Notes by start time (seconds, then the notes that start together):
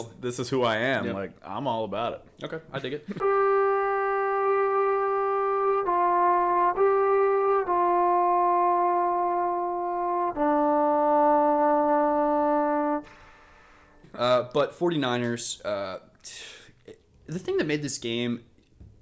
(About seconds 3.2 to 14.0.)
3.20 G4
5.85 F4
6.76 G4
7.66 F4
10.34 D4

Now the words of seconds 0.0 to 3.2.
this, this is who I am. Yep. Like I'm all about it. Okay, I dig it.